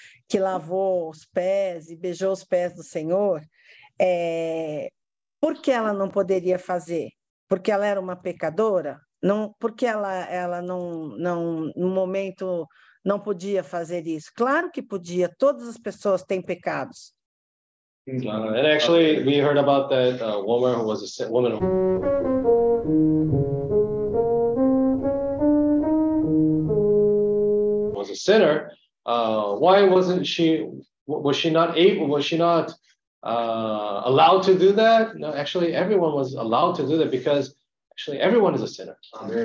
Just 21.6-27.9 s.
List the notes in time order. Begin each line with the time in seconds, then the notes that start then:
21.60 F#3
22.01 C#4
22.23 C4
22.44 A#3
22.84 D#3
23.31 C#3
23.69 G#3
24.13 A#3
24.55 C4
25.01 C#4
25.39 D4
25.82 D#4
26.22 D#3
26.67 G#3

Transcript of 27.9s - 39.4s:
was a sinner. Uh, why wasn't she? Was she not able? Was she not uh, allowed to do that? No, actually, everyone was allowed to do that because actually everyone is a sinner.